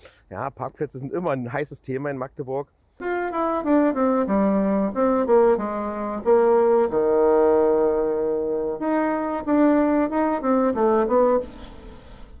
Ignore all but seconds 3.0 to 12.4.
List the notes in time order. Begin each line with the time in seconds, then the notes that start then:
3.00 F4
3.31 E4
3.64 D4
3.94 C4
4.26 G3
4.94 C4
5.26 A#3
5.57 G#3
6.24 A#3
6.89 D#3
8.79 D#4
9.45 D4
10.10 D#4
10.41 C4
10.74 A3
11.07 B3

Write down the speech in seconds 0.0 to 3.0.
ja, Parkplätze sind immer ein heißes Thema in Magdeburg.